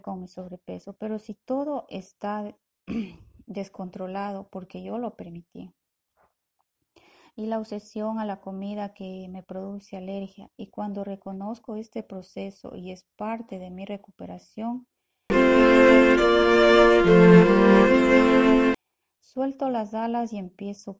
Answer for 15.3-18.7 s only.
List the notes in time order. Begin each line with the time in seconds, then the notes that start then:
15.30 A3 C4 F4 C5
16.17 A#3 D5
17.04 F3 A3 C5
17.46 G3 A#3
17.87 A3 C4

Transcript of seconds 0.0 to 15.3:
con mi sobrepeso? Pero si todo está descontrolado porque yo lo permití. Y la obsesión a la comida que me produce alergia. Y cuando reconozco este proceso y es parte de mi recuperación,